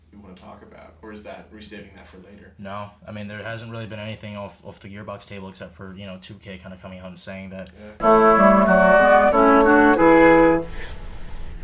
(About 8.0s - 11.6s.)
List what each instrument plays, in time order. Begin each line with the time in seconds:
8.00 clarinet A3, bassoon A3, oboe E4, flute C#5
8.37 bassoon G3
8.66 bassoon F#3, oboe F#4, flute D5
8.96 bassoon G#3, clarinet B3
9.31 bassoon A3, clarinet C#4, oboe E4, flute C#5
9.64 clarinet D4, oboe F#4
9.95 bassoon E3, clarinet E4, oboe G#4, flute B4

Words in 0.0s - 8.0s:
you want to talk about, or is that we're saving that for later? No, I mean there hasn't really been anything off, off the Gearbox table except for you know 2K kind of coming out and saying that Yeah.